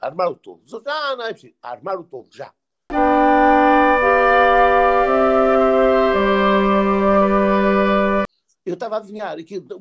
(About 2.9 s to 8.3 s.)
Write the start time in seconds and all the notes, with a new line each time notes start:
2.90 B3 D4 D5 G5
4.01 G4 F5
5.05 C4 E5
5.59 C5
6.13 G3 D5
7.20 B4